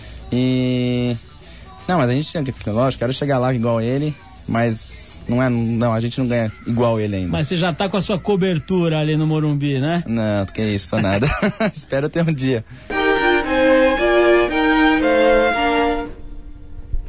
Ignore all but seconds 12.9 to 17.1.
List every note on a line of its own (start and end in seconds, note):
12.90 13.16 D#4
12.90 13.19 G4
12.90 13.47 A#4
12.90 13.42 G5
13.19 13.44 D4
13.19 13.42 F4
13.42 13.96 C4
13.42 13.94 D#4
13.42 13.98 C5
13.42 14.49 G#5
13.98 14.48 A#3
13.98 14.49 F4
13.98 14.50 D5
14.48 15.00 D#4
14.48 15.53 D#4
14.48 15.00 A#4
14.48 15.01 G5
15.00 15.52 A3
15.00 15.52 C5
15.00 16.06 F5
15.52 16.04 A#3
15.52 16.08 D4
15.52 16.06 A#4